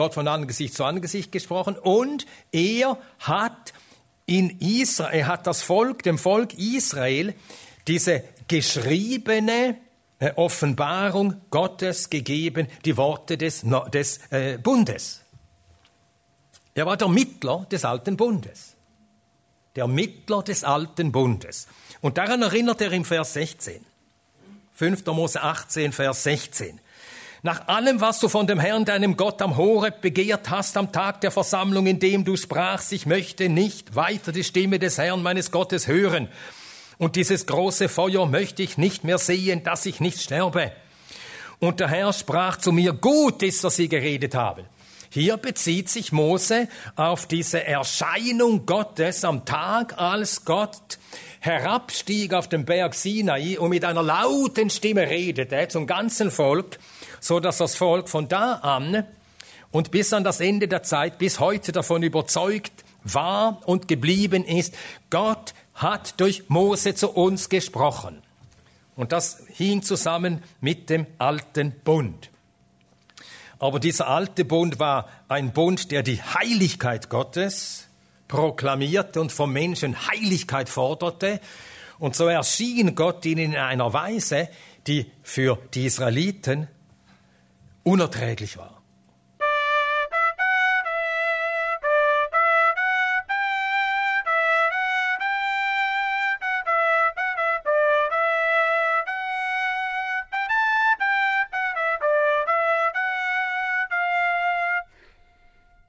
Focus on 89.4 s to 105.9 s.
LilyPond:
\new Staff \with { instrumentName = "trumpet" } { \time 4/4 \tempo 4 = 124 d''4. e''8 fis''4 e''4~ | e''4 d''4 e''4 fis''4 | g''2 e''4 fis''4 | g''2~ g''8 fis''8 e''4 |
fis''8 e''8 d''4 e''2 | fis''2~ fis''8 g''8 a''4 | g''4 fis''8 e''8 d''4 e''4 | fis''2 f''2 | }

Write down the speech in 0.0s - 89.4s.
Gott von Angesicht zu Angesicht gesprochen und er hat in Israel, er hat das Volk, dem Volk Israel, diese geschriebene äh, Offenbarung Gottes gegeben, die Worte des, des äh, Bundes. Er war der Mittler des alten Bundes. Der Mittler des alten Bundes. Und daran erinnert er im Vers 16. 5. Mose 18, Vers 16. Nach allem, was du von dem Herrn, deinem Gott am Horeb begehrt hast am Tag der Versammlung, in dem du sprachst, ich möchte nicht weiter die Stimme des Herrn meines Gottes hören. Und dieses große Feuer möchte ich nicht mehr sehen, dass ich nicht sterbe. Und der Herr sprach zu mir, gut ist, dass sie geredet haben. Hier bezieht sich Mose auf diese Erscheinung Gottes am Tag, als Gott herabstieg auf den Berg Sinai und mit einer lauten Stimme redete zum ganzen Volk so dass das Volk von da an und bis an das Ende der Zeit, bis heute davon überzeugt war und geblieben ist, Gott hat durch Mose zu uns gesprochen. Und das hing zusammen mit dem alten Bund. Aber dieser alte Bund war ein Bund, der die Heiligkeit Gottes proklamierte und vom Menschen Heiligkeit forderte. Und so erschien Gott ihnen in einer Weise, die für die Israeliten unerträglich war.